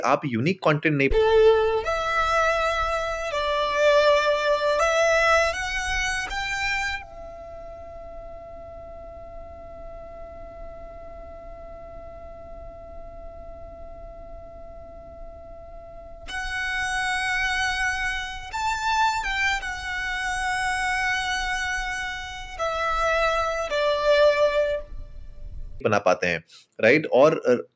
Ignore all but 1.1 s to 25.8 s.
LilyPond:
\new Staff \with { instrumentName = "violin" } { \time 4/4 \tempo 4 = 81 a'4 e''2 d''4~ | d''4 e''4 fis''4 g''4 | e''1~ | e''1~ |
e''1~ | e''8 fis''2. a''8~ | a''8 g''8 fis''2.~ | fis''4 e''4. d''4. | }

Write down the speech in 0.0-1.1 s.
आप यूनिक कंटेंट नहीं